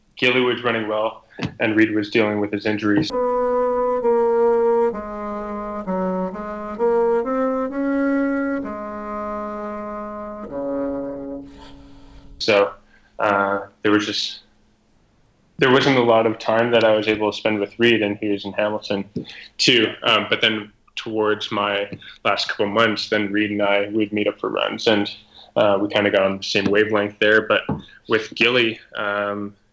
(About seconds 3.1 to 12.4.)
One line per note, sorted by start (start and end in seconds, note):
3.10 4.01 B3
4.01 4.92 A#3
4.92 5.84 G#3
5.85 6.31 F#3
6.32 6.77 G#3
6.77 7.23 A#3
7.23 7.69 C4
7.69 8.61 C#4
8.63 10.48 G#3
10.48 11.40 C#3